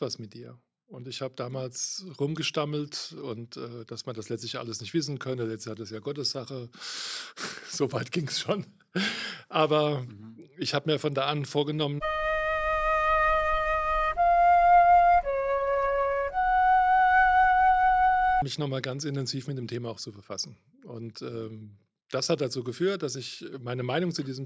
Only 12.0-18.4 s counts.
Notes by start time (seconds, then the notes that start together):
12.00 D#5
14.15 F5
15.23 C#5
16.30 F#5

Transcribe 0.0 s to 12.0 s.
was mit dir. Und ich habe damals rumgestammelt und äh, dass man das letztlich alles nicht wissen könne. Letztlich hat es ja Gottes Sache. so weit ging es schon. Aber mhm. ich habe mir von da an vorgenommen,